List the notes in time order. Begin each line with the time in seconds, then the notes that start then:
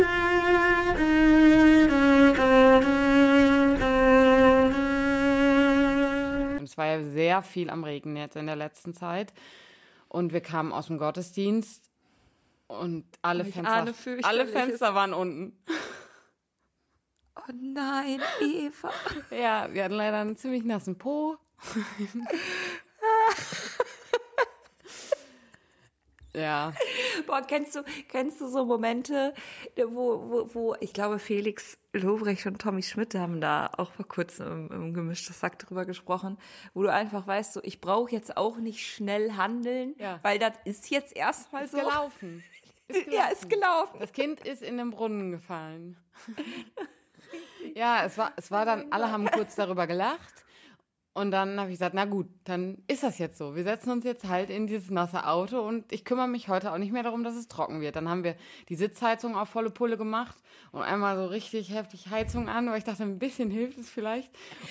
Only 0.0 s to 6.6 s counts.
0.00 F4
0.96 D#4
1.88 C#4
2.37 C4
2.82 C#4
3.80 C4
4.71 C#4